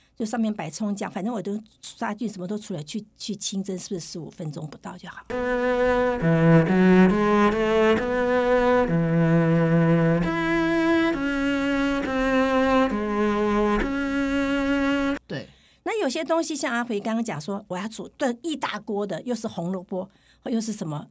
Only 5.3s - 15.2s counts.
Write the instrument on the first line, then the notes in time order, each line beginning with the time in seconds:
cello
5.30 B3
6.21 E3
6.68 F#3
7.10 G#3
7.52 A3
7.99 B3
8.88 E3
10.24 E4
11.13 C#4
12.05 C4
12.90 G#3
13.82 C#4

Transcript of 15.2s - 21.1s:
对，那有些东西像阿肥刚刚讲说，我要煮炖一大锅的，又是红萝卜，又是什么？